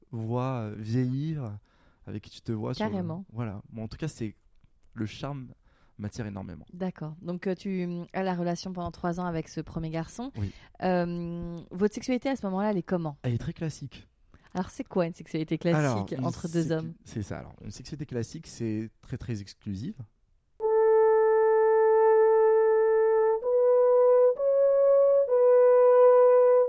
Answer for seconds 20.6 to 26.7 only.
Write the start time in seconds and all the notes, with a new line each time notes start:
20.60 A4
23.42 B4
24.36 C#5
25.27 B4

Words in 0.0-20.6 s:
vois euh, vieillir, avec qui tu te vois. sur- Carrément. voilà. Bon, en tout cas, c'est le charme m'attire énormément. D'accord. Donc, euh, tu euh, as la relation pendant trois ans avec ce premier garçon. Oui. Euh, votre sexualité à ce moment-là, elle est comment? Elle est très classique. Alors, c'est quoi une sexualité classique Alors, entre deux hommes C'est ça. Alors, une sexualité classique, c'est très très exclusive.